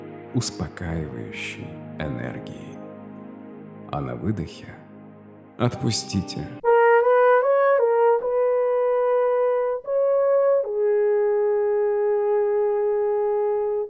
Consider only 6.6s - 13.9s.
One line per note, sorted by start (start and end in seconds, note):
6.63 7.02 A#4
7.02 7.41 B4
7.41 7.79 C#5
7.79 8.19 A#4
8.21 9.83 B4
9.84 10.64 C#5
10.64 13.88 G#4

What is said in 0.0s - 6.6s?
успокаивающей энергией. А на выдохе– Отпустите